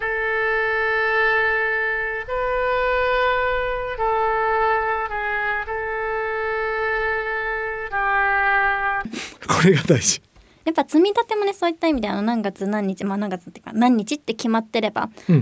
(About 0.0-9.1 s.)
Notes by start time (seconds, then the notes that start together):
0.00 A4
2.27 B4
3.97 A4
5.09 G#4
5.66 A4
7.90 G4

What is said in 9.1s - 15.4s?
これが大事。やっぱ積み立てもねそういった意味であの何月何日まあ何月っていうか何日って決まってれば、うん。